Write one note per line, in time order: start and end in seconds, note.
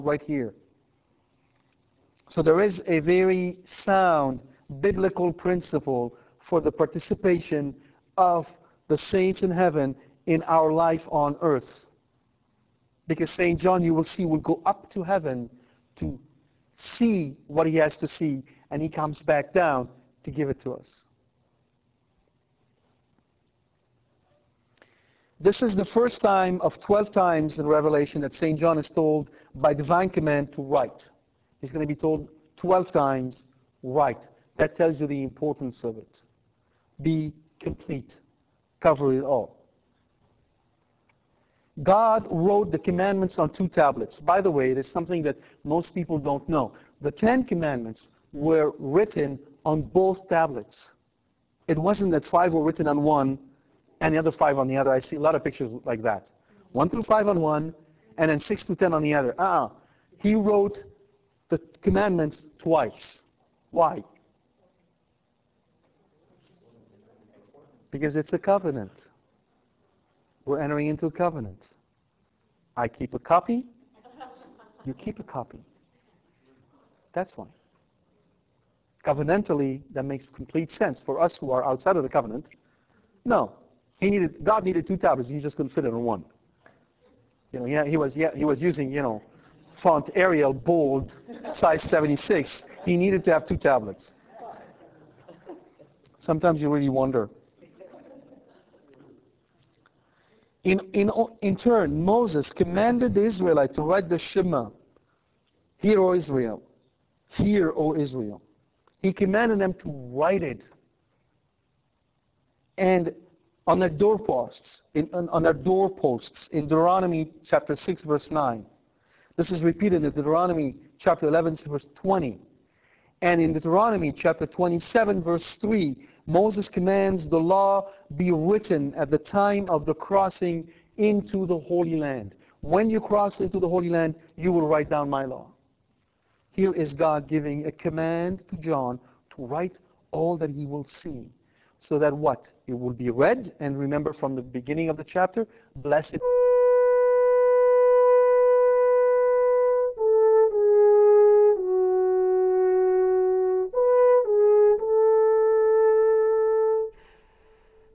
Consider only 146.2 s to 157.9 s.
146.20 149.95 B4
149.96 150.50 A4
150.50 151.55 G#4
151.55 153.70 F#4
153.73 154.25 B4
154.25 154.78 G#4
154.79 156.93 A4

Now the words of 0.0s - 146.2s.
right here. So there is a very sound biblical principle for the participation of the saints in heaven in our life on earth. Because St. John, you will see, will go up to heaven to see what he has to see, and he comes back down to give it to us. This is the first time of 12 times in Revelation that St. John is told by divine command to write. He's going to be told 12 times, write. That tells you the importance of it. Be complete. Cover it all. God wrote the commandments on two tablets. By the way, it is something that most people don't know. The Ten Commandments were written on both tablets. It wasn't that five were written on one and the other five on the other. I see a lot of pictures like that. One through five on one, and then six to ten on the other. Ah, he wrote the commandments twice. Why? Because it's a covenant. We're entering into a covenant. I keep a copy, you keep a copy. That's why. Covenantally, that makes complete sense. For us who are outside of the covenant, no. He needed, God needed two tablets. He just couldn't fit it on one. You know, yeah, he was, yeah, he was using, you know, font Arial, bold, size 76. He needed to have two tablets. Sometimes you really wonder. In, in, in turn, Moses commanded the Israelites to write the Shema. Hear, O Israel. Hear, O Israel. He commanded them to write it. And on their doorposts, in, on, on their doorposts in Deuteronomy chapter 6, verse 9. This is repeated in Deuteronomy chapter 11, verse 20. And in Deuteronomy chapter 27, verse 3, Moses commands the law be written at the time of the crossing into the Holy Land. When you cross into the Holy Land, you will write down my law. Here is God giving a command to John to write all that he will see. So that what? It will be read, and remember from the beginning of the chapter, blessed